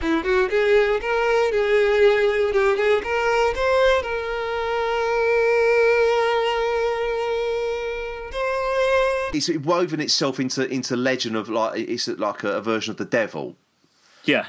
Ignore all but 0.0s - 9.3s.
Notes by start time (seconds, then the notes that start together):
0.01 E4
0.24 F#4
0.50 G#4
1.01 A#4
1.51 G#4
2.52 G4
2.76 G#4
3.03 A#4
3.55 C5
4.02 A#4
8.31 C5